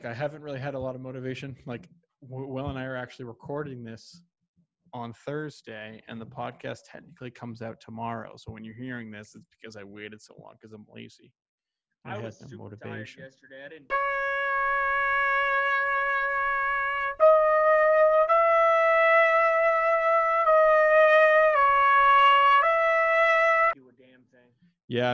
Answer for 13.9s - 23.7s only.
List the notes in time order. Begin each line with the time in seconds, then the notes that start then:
13.90 C#5
17.19 D#5
18.27 E5
20.45 D#5
21.55 C#5
22.62 E5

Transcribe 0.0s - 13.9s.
I haven't really had a lot of motivation. Like Will and I are actually recording this on Thursday, and the podcast technically comes out tomorrow. So when you're hearing this, it's because I waited so long because I'm lazy. I, had was no super tired yesterday. I didn't